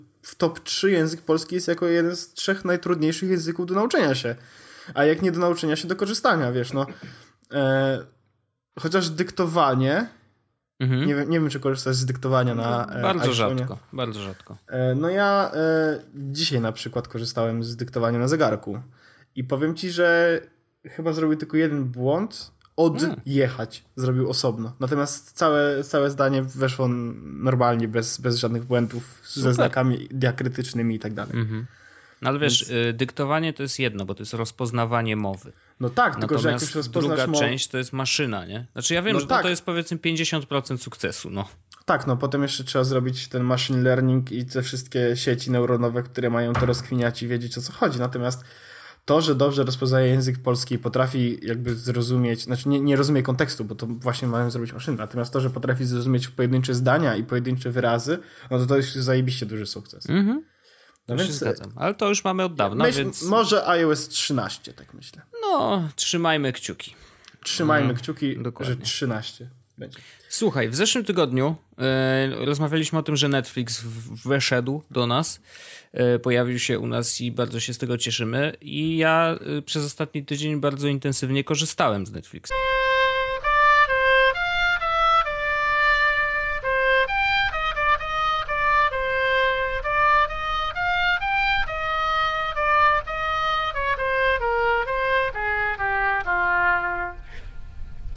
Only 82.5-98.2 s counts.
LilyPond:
\new Staff \with { instrumentName = "oboe" } { \time 4/4 \tempo 4 = 131 c''2 d''4 c''4 | f''4 e''4 d''2~ | d''4 c''4 g''4 dis''8 d''8 | dis''4 d''4 c''2 |
d''4 dis''4 f''4 g''4 | dis''2 d''4 dis''4~ | dis''8 cis''8 c''4 ais'4 c''4 | gis'4 g'4 f'2 | }